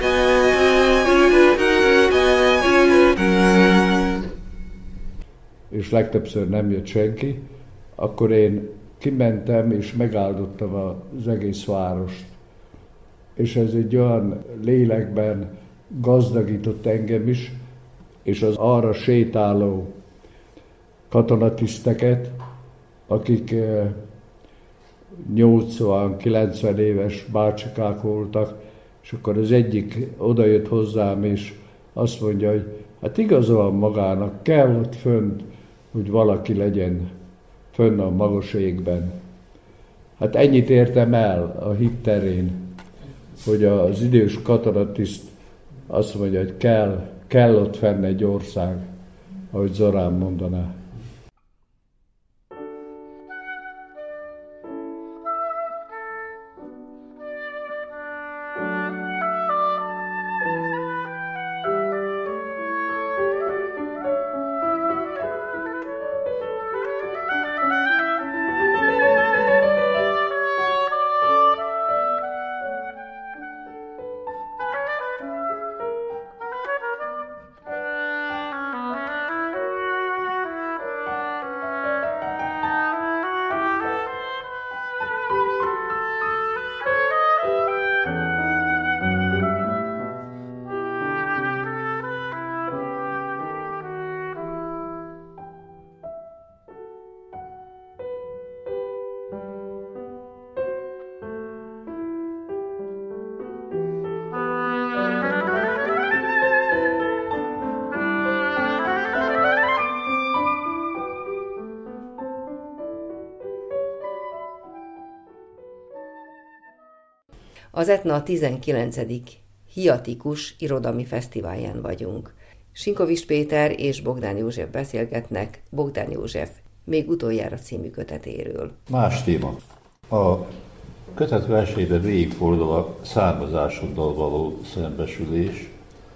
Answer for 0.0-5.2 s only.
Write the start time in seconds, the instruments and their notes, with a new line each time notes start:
0.00 cello B3, viola F#4, violin D#5 G#5
0.54 cello C4
1.04 cello C#4, viola F4, violin C#5
1.29 cello D4, violin B4
1.56 cello D#4, viola F#4, violin A#4 F#5
1.83 cello C#4
2.10 cello B3, violin D#5 G#5
2.61 cello C#4, viola F4, violin C#5
2.89 violin B4
3.16 cello F#3, viola C#4, violin A#4 F#5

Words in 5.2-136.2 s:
és legtöbbször nem jött senki, akkor én kimentem és megáldottam az egész várost. És ez egy olyan lélekben gazdagított engem is, és az arra sétáló katonatiszteket, akik 80-90 eh, éves bácsikák voltak, és akkor az egyik odajött hozzám, és azt mondja, hogy hát igazol magának, kell ott fönt, hogy valaki legyen fönn a magas égben. Hát ennyit értem el a hit terén, hogy az idős katonatiszt azt mondja, hogy kell, kell ott fenn egy ország, ahogy Zorán mondaná. Az Etna 19. Hiatikus irodalmi fesztiválján vagyunk. Sinkovics Péter és Bogdán József beszélgetnek Bogdán József még utoljára című kötetéről. Más téma. A kötet versében végigfordul a származásoddal való szembesülés,